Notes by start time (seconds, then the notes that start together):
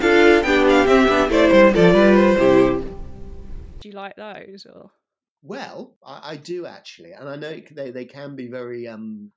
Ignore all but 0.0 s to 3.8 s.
0.00 D4 F4 A4 F5
0.43 B3 D4 G4 G5
0.69 F5
0.86 C4 E5
1.08 B3 D4
1.28 A3 E4 C5 D5
1.51 G3 C5
1.73 F3 F4 A4 D5
1.93 G3 B4
2.15 C5
2.37 C3 E4 G4